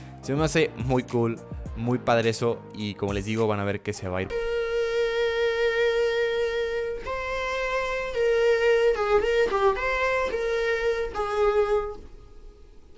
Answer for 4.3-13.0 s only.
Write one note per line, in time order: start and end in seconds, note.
4.30 7.03 A#4
7.05 8.14 C5
8.14 8.95 A#4
8.95 9.22 G#4
9.22 9.49 A#4
9.50 9.75 G4
9.75 10.30 C5
10.31 11.13 A#4
11.14 11.96 G#4